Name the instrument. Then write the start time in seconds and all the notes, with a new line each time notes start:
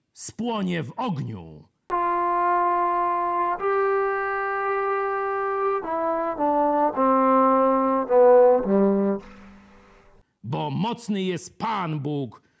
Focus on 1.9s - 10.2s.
trombone
1.90 F4
3.59 G4
5.83 E4
6.37 D4
6.95 C4
8.07 B3
8.63 G3